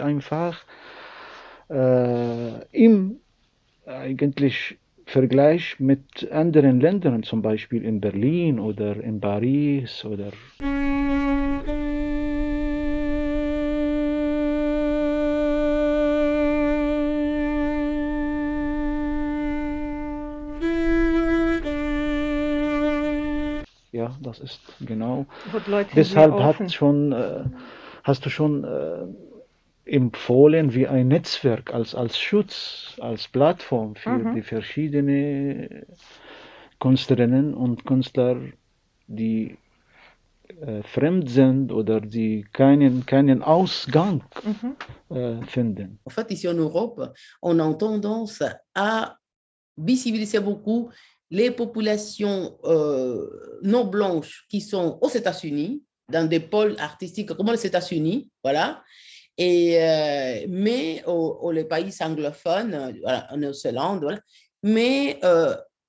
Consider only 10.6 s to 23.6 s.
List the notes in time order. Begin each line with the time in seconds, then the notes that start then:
10.60 C#4
11.66 D4
20.61 E4
21.63 D4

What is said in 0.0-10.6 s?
einfach äh, im eigentlich Vergleich mit anderen Ländern, zum Beispiel in Berlin oder in Paris oder